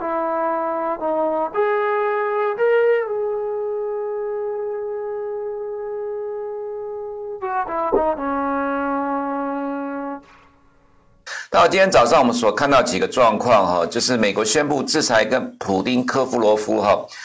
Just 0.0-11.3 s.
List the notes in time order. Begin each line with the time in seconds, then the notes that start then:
0.00 E4
0.99 D#4
1.54 G#4
2.57 A#4
3.06 G#4
7.41 F#4
7.67 E4
7.95 D#4
8.17 C#4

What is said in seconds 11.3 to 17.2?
那今天早上我们所看到几个状况哈，就是美国宣布制裁跟普丁科夫罗夫哈，